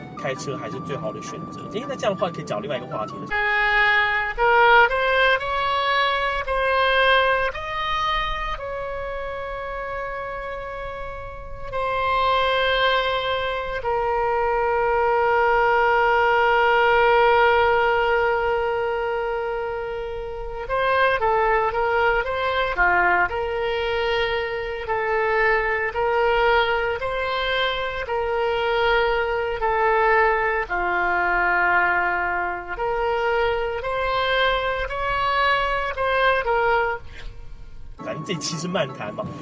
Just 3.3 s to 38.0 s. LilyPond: \new Staff \with { instrumentName = "oboe" } { \time 4/4 \tempo 4 = 57 gis'4 ais'8 c''8 cis''4 c''4 | dis''4 cis''2. | c''2 ais'2~ | ais'1~ |
ais'8 c''8 a'8 ais'8 c''8 f'8 ais'4~ | ais'8 a'4 ais'4 c''4 ais'8~ | ais'4 a'4 f'2 | ais'4 c''4 cis''4 c''8 ais'8 | }